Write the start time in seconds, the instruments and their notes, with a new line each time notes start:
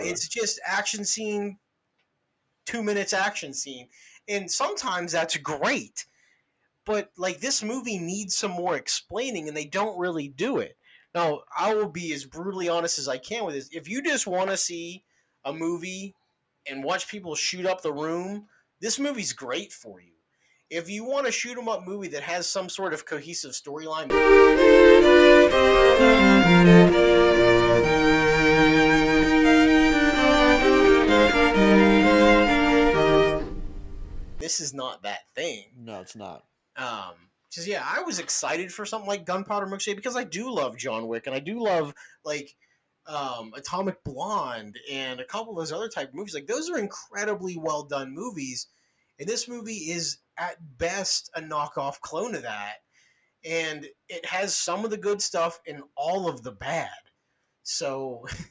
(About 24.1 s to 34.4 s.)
24.10 cello D#4, violin G4 A#4, viola G4
24.56 viola F4, violin A4 C5
25.01 cello D4, violin B4 D5
25.49 cello C4, viola G4, violin C5 D#5
25.74 cello A#3
25.96 cello A3, viola C4, violin F5
26.18 cello G3
26.43 cello F3, viola F4, violin A#4
26.64 violin A4 D#5
26.88 cello A#3, violin A#4 D5
27.37 cello A#2
27.82 cello D#3, viola D#4, violin G5
29.23 cello D#4
29.44 violin F5
29.67 violin G5
29.92 cello D4
30.14 cello C4, viola D4, violin D5
30.38 cello B3
30.59 cello C4, viola D#4, violin G4
30.87 cello A#3
31.06 cello G#3, violin C5 F5
31.30 cello A#3, viola D4, violin A#4
31.54 cello G3, viola D#4, violin D#5
31.79 violin F5
32.02 cello G#3, violin C5
32.46 cello A#3, viola D4, violin A#4
32.93 cello D#3, viola G4, violin D#5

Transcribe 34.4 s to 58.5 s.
this is not that thing. no, it's not. Um, because yeah, I was excited for something like Gunpowder Milkshake because I do love John Wick and I do love like um, Atomic Blonde and a couple of those other type of movies. Like those are incredibly well done movies, and this movie is at best a knockoff clone of that, and it has some of the good stuff and all of the bad. So